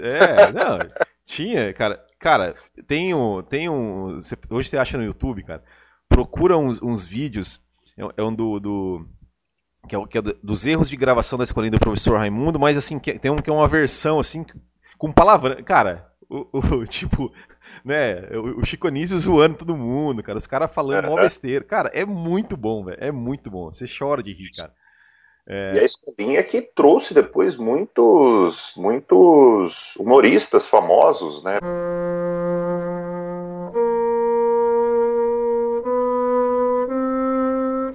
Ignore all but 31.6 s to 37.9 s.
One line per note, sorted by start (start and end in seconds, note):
31.60 33.71 F3
33.72 35.82 A#3
35.82 36.86 B3
36.86 37.92 C4